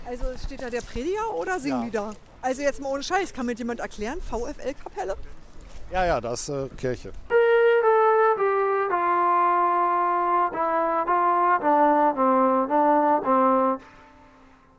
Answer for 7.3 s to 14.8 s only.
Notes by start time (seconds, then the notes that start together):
7.30 A#4
7.82 A4
8.37 G4
8.90 F4
10.53 E4
11.06 F4
11.60 D4
12.15 C4
12.68 D4
13.24 C4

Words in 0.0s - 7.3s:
Also steht da der Prediger oder singen ja. die da? Also jetzt mal ohne Scheiß, kann mir jemand erklären? VfL-Kapelle? Ja, ja, das ist äh, Kirche.